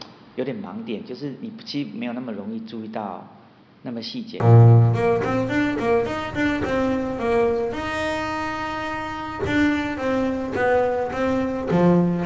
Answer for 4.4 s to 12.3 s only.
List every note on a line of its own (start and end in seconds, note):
4.40 4.94 A#2
4.94 5.22 A#3
5.24 5.49 C4
5.49 5.77 D4
5.79 6.06 A#3
6.06 6.34 D#4
6.34 6.63 D4
6.64 7.19 C4
7.19 7.72 A#3
7.72 9.41 D#4
9.46 9.97 D4
9.97 10.53 C4
10.55 11.11 B3
11.12 11.68 C4
11.70 12.25 F3